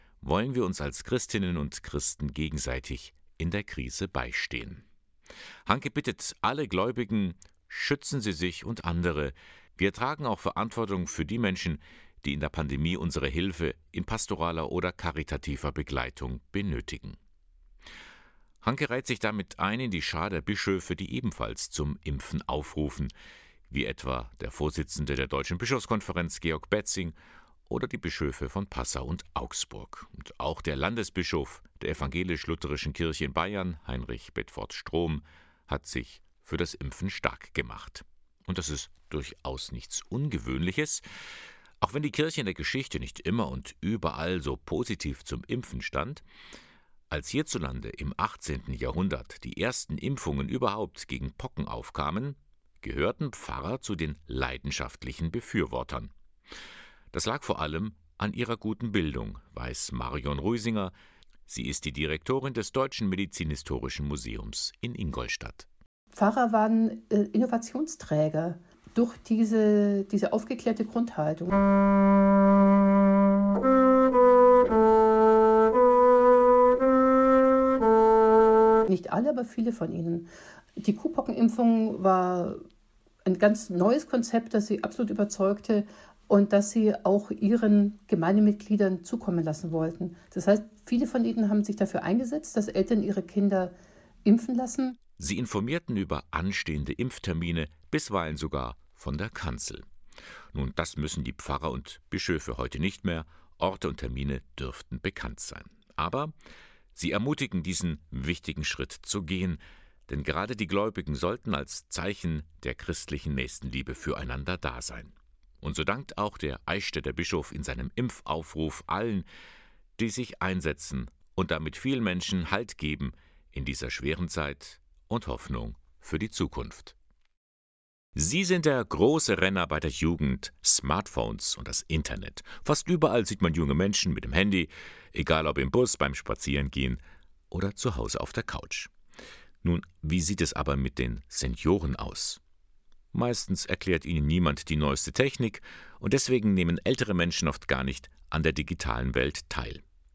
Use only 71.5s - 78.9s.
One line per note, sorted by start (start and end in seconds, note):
71.50 73.60 G3
73.61 74.11 C4
74.11 74.63 B3
74.69 75.71 A3
75.71 76.76 B3
76.78 77.79 C4
77.79 78.84 A3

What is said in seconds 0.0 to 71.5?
wollen wir uns als Christinnen und Christen gegenseitig in der Krise beistehen. Hanke bittet alle Gläubigen, schützen Sie sich und andere. Wir tragen auch Verantwortung für die Menschen, die in der Pandemie unsere Hilfe in pastoraler oder karitativer Begleitung benötigen. Hanke reiht sich damit ein in die Schar der Bischöfe, die ebenfalls zum Impfen aufrufen, wie etwa der Vorsitzende der Deutschen Bischofskonferenz Georg Betzing oder die Bischöfe von Passau und Augsburg. Und auch der Landesbischof der evangelisch-lutherischen Kirche in Bayern, Heinrich Bedford Strom, hat sich für das Impfen stark gemacht. Und das ist durchaus nichts Ungewöhnliches, auch wenn die Kirche in der Geschichte nicht immer und überall so positiv zum Impfen stand. Als hierzulande im 18. Jahrhundert die ersten Impfungen überhaupt gegen Pocken aufkamen, gehörten Pfarrer zu den leidenschaftlichen Befürwortern. Das lag vor allem an ihrer guten Bildung, weiß Marion Ruisinger. Sie ist die Direktorin des Deutschen Medizinhistorischen Museums in Ingolstadt. Pfarrer waren äh, Innovationsträger durch diese, diese aufgeklärte Grundhaltung.